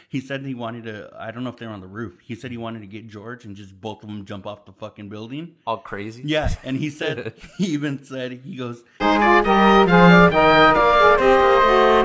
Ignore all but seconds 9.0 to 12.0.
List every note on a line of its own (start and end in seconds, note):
9.00 9.44 G#3
9.00 9.21 D#4
9.00 9.44 G#4
9.00 9.19 C5
9.20 9.43 F4
9.20 9.42 D5
9.44 9.84 G3
9.44 9.88 G4
9.44 9.88 A#4
9.44 9.86 D#5
9.84 10.28 F3
9.84 10.32 G#4
9.84 10.10 C5
9.84 10.30 F5
10.10 10.32 D5
10.30 10.74 D#3
10.30 10.98 A#4
10.30 10.75 D#5
10.30 10.74 G5
10.74 11.18 A#3
10.74 11.17 D5
10.74 11.18 F5
10.98 11.18 G#4
11.17 11.40 C4
11.17 11.62 G4
11.17 12.04 C5
11.17 12.05 D#5
11.40 11.61 A#3
11.61 12.05 A3
11.61 12.05 F#4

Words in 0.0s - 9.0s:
He said he wanted to. I don't know if they were on the roof. He said he wanted to get George and just both of them jump off the fucking building. All crazy. Yeah, and he said he even said he goes.